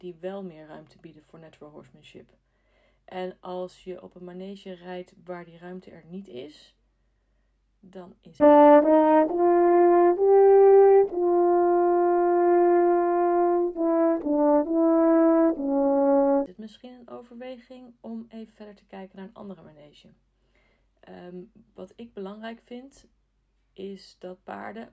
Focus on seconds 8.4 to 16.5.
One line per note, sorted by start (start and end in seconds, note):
8.40 8.82 D4
8.82 9.27 D#4
9.29 10.16 F4
10.16 11.06 G4
11.11 13.75 F4
13.75 14.20 E4
14.24 14.65 D4
14.65 15.54 E4
15.56 16.46 C#4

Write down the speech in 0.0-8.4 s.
die wel meer ruimte bieden voor natural horsemanship. En als je op een manege rijdt waar die ruimte er niet is, dan is